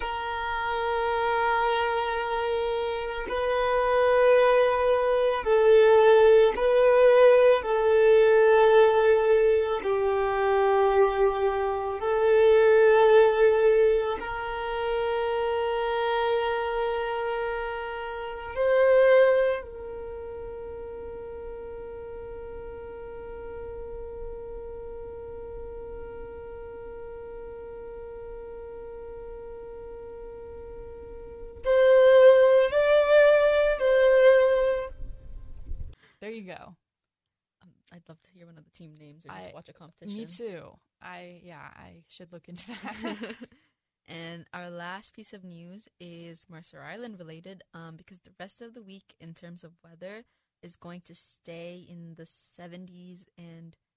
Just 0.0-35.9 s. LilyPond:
\new Staff \with { instrumentName = "violin" } { \time 4/4 \tempo 4 = 55 ais'2. b'4~ | b'4 a'4 b'4 a'4~ | a'4 g'2 a'4~ | a'4 ais'2.~ |
ais'4 c''4 ais'2~ | ais'1~ | ais'1~ | ais'4 c''4 d''4 c''4 | }